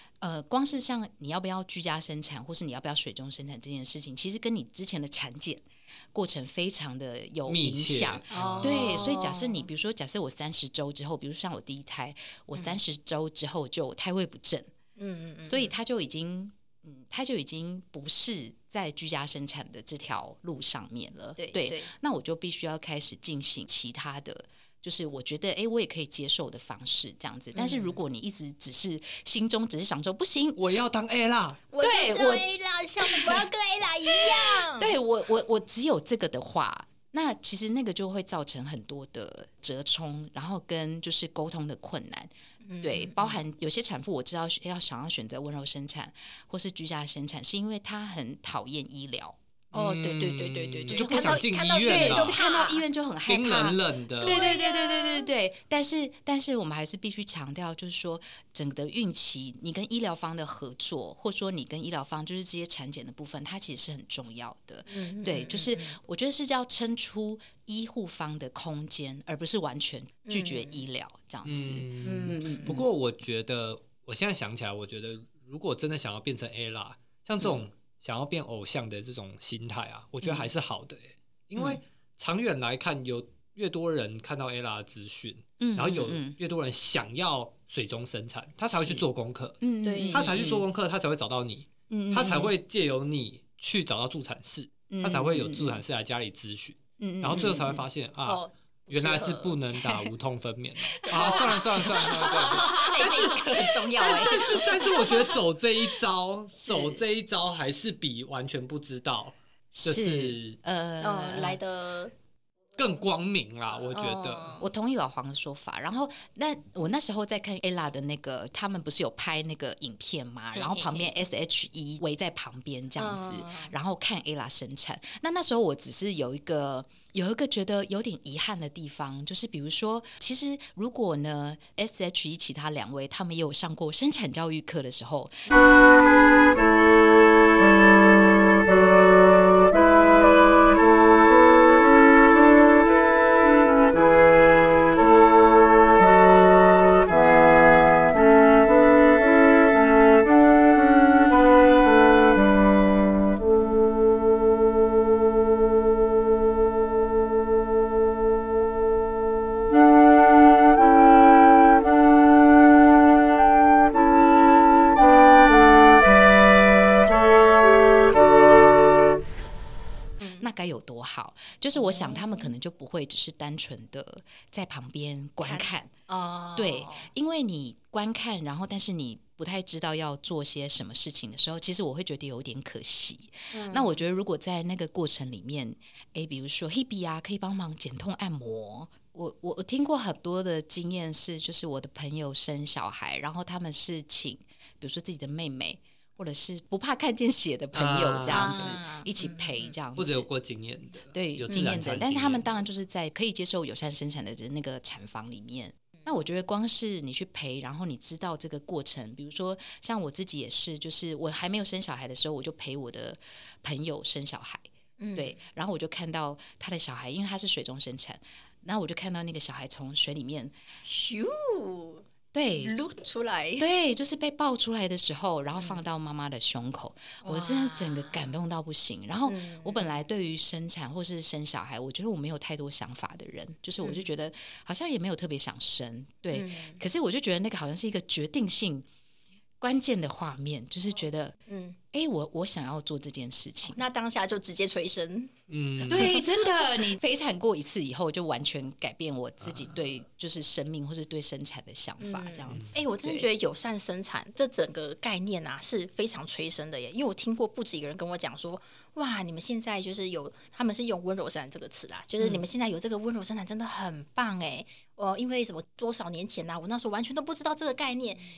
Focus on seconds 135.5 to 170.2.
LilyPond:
<<
  \new Staff \with { instrumentName = "flute" } { \time 4/4 \tempo 4 = 57 b'4 cis''2 d''4 | e''8 d''8 cis''2 b'4~ | b'4 cis''4 dis''4 e''4~ | e''2 fis''2 |
e''1~ | e''2. fis''4 | g''4 fis''4. g''8 a''4 | g''8 fis''8 e''2 d''4 | }
  \new Staff \with { instrumentName = "oboe" } { \time 4/4 fis'8 gis'8 a'2. | b'4 a'2. | gis'4 a'2 gis'4 | a'2. b'4~ |
b'4 a'2.~ | a'1~ | a'1 | d''2 cis''4 a'4 | }
  \new Staff \with { instrumentName = "clarinet" } { \time 4/4 d'4 e'2 fis'4 | e'2.~ e'8 d'16 cis'16 | e'2 fis'4 b4 | cis'8 d'8 e'8 cis'8 d'2~ |
d'4 cis'2.~ | cis'2. d'4 | e'4 d'2 e'4 | d'4 b'4 a'8 g'8 fis'4 | }
  \new Staff \with { instrumentName = "bassoon" } { \time 4/4 b4 a4 g4 fis4 | gis4 a8 b8 cis'8 d'8 e'4 | e4 a4 fis4 e4 | a8 b8 cis'8 a8 d'8 cis'8 b8 a8 |
g4 a2.~ | a2. d'4 | cis'4 d'2 cis'4 | b8 a8 g4 a4 d4 | }
>>